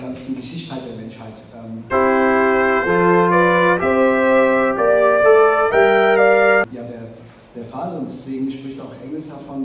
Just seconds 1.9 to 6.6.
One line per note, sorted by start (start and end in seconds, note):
1.90 2.85 C4
1.90 2.87 E4
1.90 2.85 G4
1.90 3.30 C5
2.85 3.80 F3
2.85 3.78 F4
2.85 3.31 A4
3.30 3.78 B4
3.30 3.78 D5
3.78 4.76 C4
3.78 5.21 G4
3.78 4.77 C5
3.78 4.75 E5
4.77 5.22 A#3
4.77 5.71 D5
5.22 5.70 A3
5.22 5.71 A4
5.71 6.64 G3
5.71 6.64 A#4
5.71 6.18 E5
5.71 6.16 G5
6.16 6.64 D5
6.16 6.64 F5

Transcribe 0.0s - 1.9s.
ganzen Geschichte der Menschheit ähm,